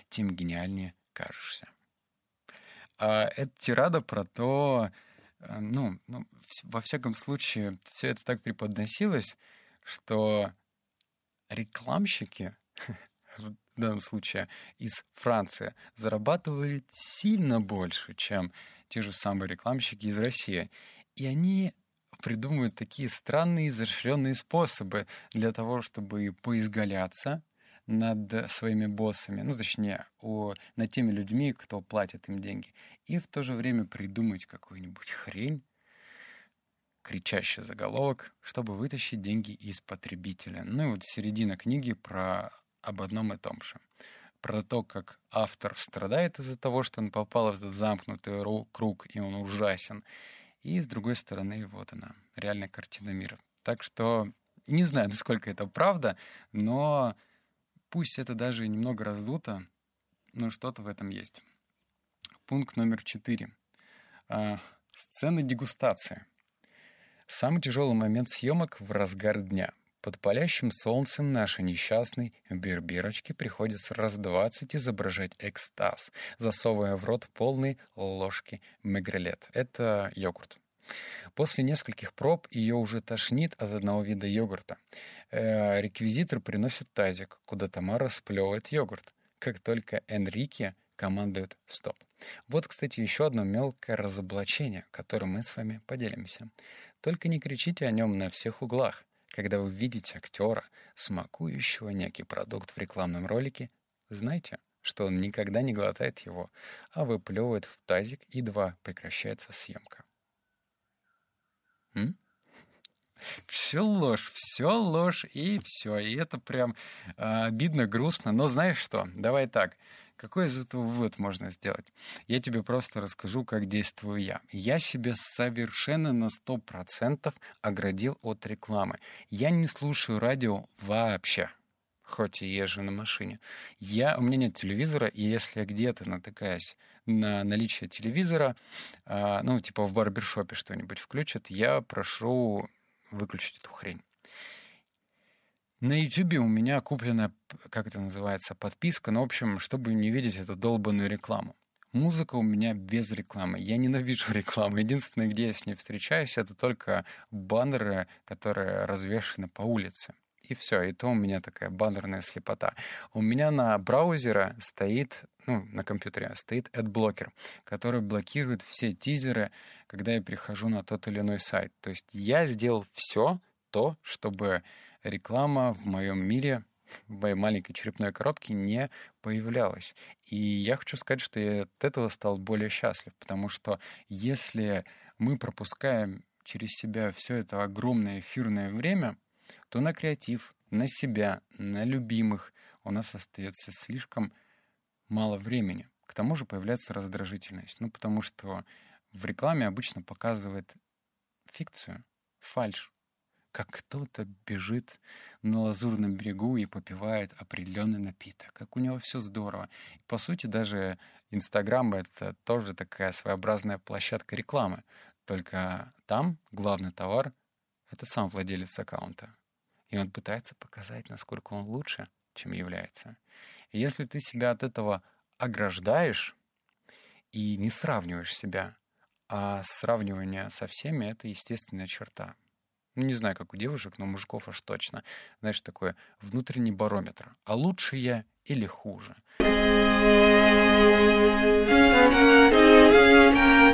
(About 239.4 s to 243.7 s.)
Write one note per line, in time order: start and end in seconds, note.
239.40 241.71 G#3
239.40 241.66 C4
239.40 242.10 G#4
239.40 241.66 D#5
241.67 242.51 C#4
241.67 241.91 C#4
241.67 242.08 F5
241.91 242.12 B3
242.11 242.51 A#3
242.11 242.51 A#4
242.11 242.52 F#5
242.51 242.92 C4
242.51 242.92 D#4
242.51 243.33 G#4
242.51 242.91 D#5
242.91 243.32 C#4
242.91 243.73 C#4
242.91 243.32 F5
243.32 243.73 A#3
243.32 243.73 A#4
243.32 243.73 G5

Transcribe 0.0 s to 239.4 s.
тем гениальнее кажешься. А это тирада про то, э, ну, ну, во всяком случае, все это так преподносилось, что рекламщики, в данном случае из Франции, зарабатывали сильно больше, чем те же самые рекламщики из России. И они придумывают такие странные, изощренные способы для того, чтобы поизгаляться над своими боссами, ну, точнее, о, над теми людьми, кто платит им деньги, и в то же время придумать какую-нибудь хрень, кричащий заголовок, чтобы вытащить деньги из потребителя. Ну и вот середина книги про об одном и том же. Про то, как автор страдает из-за того, что он попал в этот замкнутый круг, и он ужасен. И с другой стороны, вот она, реальная картина мира. Так что не знаю, насколько это правда, но пусть это даже немного раздуто, но что-то в этом есть. Пункт номер четыре. А, сцена дегустации. Самый тяжелый момент съемок в разгар дня. Под палящим солнцем нашей несчастной берберочке приходится раз двадцать изображать экстаз, засовывая в рот полные ложки мегрелет. Это йогурт. После нескольких проб ее уже тошнит от одного вида йогурта. Э, реквизитор приносит тазик, куда Тамара сплевывает йогурт. Как только Энрике командует «стоп». Вот, кстати, еще одно мелкое разоблачение, которым мы с вами поделимся. Только не кричите о нем на всех углах. Когда вы видите актера, смакующего некий продукт в рекламном ролике, знайте, что он никогда не глотает его, а выплевывает в тазик, едва прекращается съемка. М? Все ложь, все ложь и все. И это прям э, обидно, грустно. Но знаешь что? Давай так. Какой из этого вывод можно сделать? Я тебе просто расскажу, как действую я. Я себя совершенно на 100% оградил от рекламы. Я не слушаю радио вообще хоть и езжу на машине. Я, у меня нет телевизора, и если я где-то натыкаюсь на наличие телевизора, э, ну, типа в барбершопе что-нибудь включат, я прошу выключить эту хрень. На YouTube у меня куплена, как это называется, подписка, ну, в общем, чтобы не видеть эту долбанную рекламу. Музыка у меня без рекламы. Я ненавижу рекламу. Единственное, где я с ней встречаюсь, это только баннеры, которые развешены по улице. И все, и то у меня такая баннерная слепота. У меня на браузере стоит, ну, на компьютере стоит AdBlocker, который блокирует все тизеры, когда я перехожу на тот или иной сайт. То есть я сделал все то, чтобы реклама в моем мире в моей маленькой черепной коробке не появлялось. И я хочу сказать, что я от этого стал более счастлив, потому что если мы пропускаем через себя все это огромное эфирное время, то на креатив, на себя, на любимых у нас остается слишком мало времени. К тому же появляется раздражительность. Ну, потому что в рекламе обычно показывает фикцию, фальш как кто-то бежит на лазурном берегу и попивает определенный напиток, как у него все здорово. И, по сути, даже Инстаграм— это тоже такая своеобразная площадка рекламы, только там главный товар— это сам владелец аккаунта. И он пытается показать, насколько он лучше, чем является. И если ты себя от этого ограждаешь и не сравниваешь себя, а сравнивание со всеми— это естественная черта. Ну, не знаю, как у девушек, но у мужиков аж точно. Знаешь, такой внутренний барометр. А лучше я или хуже?